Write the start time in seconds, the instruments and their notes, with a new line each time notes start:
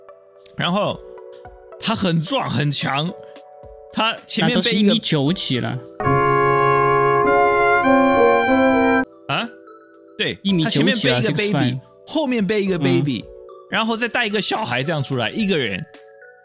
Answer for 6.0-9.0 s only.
6.00 tuba C#3, trombone F4, horn G#4, trumpet C#5
7.23 tuba C#4, trumpet F5
7.82 tuba C4, horn C#5, trumpet G5
8.16 tuba A#3
8.46 tuba C4, trombone E4, horn C5
8.72 horn A#4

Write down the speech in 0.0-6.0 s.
然后他很壮很强，他前面背一米九几了。